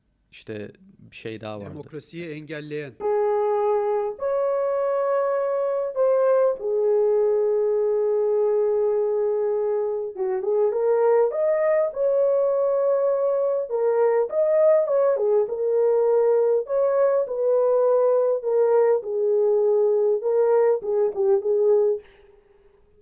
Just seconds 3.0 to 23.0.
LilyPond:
\new Staff \with { instrumentName = "horn" } { \time 4/4 \tempo 4 = 101 gis'2 cis''2~ | cis''4 c''4 gis'2~ | gis'1 | fis'8 gis'8 ais'4 dis''4 cis''4~ |
cis''2 ais'4 dis''4 | cis''8 gis'8 ais'2 cis''4 | b'2 ais'4 gis'4~ | gis'4 ais'4 gis'8 g'8 gis'4 | }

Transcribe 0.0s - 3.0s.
işte bir şey daha vardı. Demokrasiyi engelleyen.